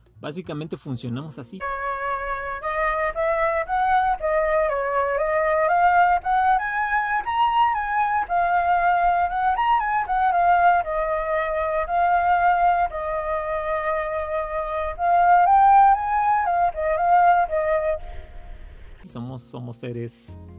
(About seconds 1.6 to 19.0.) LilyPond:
\new Staff \with { instrumentName = "flute" } { \time 4/4 \tempo 4 = 117 cis''2 dis''4 e''4 | fis''4 dis''4 cis''4 dis''4 | f''4 fis''8. gis''4~ gis''16 ais''4 | gis''4 f''2 fis''8 ais''8 |
gis''8 fis''8 f''4 dis''2 | f''2 dis''2~ | dis''2 f''4 g''4 | gis''4 f''8 dis''8 f''4 dis''4 | }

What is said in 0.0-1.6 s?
básicamente funcionamos así.